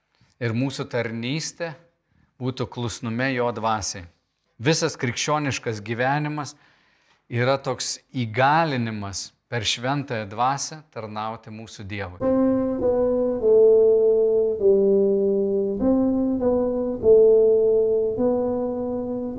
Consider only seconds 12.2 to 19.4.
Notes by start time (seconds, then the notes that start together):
12.21 C4
12.80 B3
13.41 A3
14.59 G3
15.80 C4
16.39 B3
17.02 A3
18.17 B3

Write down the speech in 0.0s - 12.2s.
ir mūsų tarnystė būtų klusnume jo dvasiai. Visas krikščioniškas gyvenimas yra toks įgalinimas per šventąją dvasę tarnauti mūsų Dievui.